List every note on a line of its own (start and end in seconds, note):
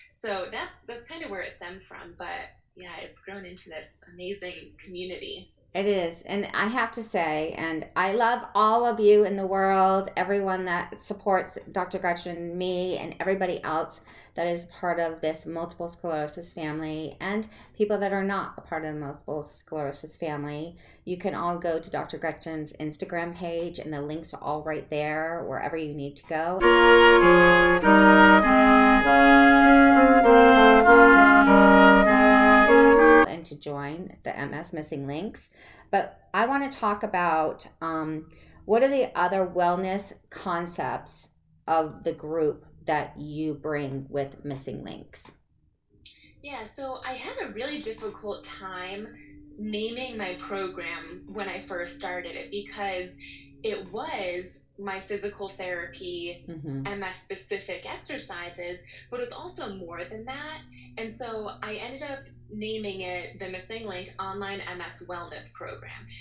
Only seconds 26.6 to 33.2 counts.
26.60 27.22 A#3
26.60 27.80 F4
26.60 27.20 A#4
26.60 27.80 C#5
27.20 27.82 F3
27.20 27.80 G#4
27.81 28.43 G3
27.81 28.41 D#4
27.81 28.41 A#4
27.81 29.04 D#5
28.41 29.01 G#3
28.41 29.02 C4
28.41 30.23 G#4
29.01 29.62 C#3
29.01 30.23 C#4
29.01 31.46 F5
29.62 29.92 C#4
29.95 30.22 C4
30.22 30.53 A#3
30.22 30.84 C4
30.22 30.83 C5
30.54 30.85 A3
30.83 31.15 A#3
30.83 32.05 C#4
30.83 31.44 F4
31.15 31.45 G#3
31.45 32.06 G3
31.45 32.05 A#4
31.45 32.67 D#5
32.05 32.66 G#3
32.05 32.65 C4
32.05 32.96 G#4
32.65 33.25 A#3
32.65 32.96 C#4
32.65 33.25 C#5
32.96 33.25 D#4
32.96 33.25 G4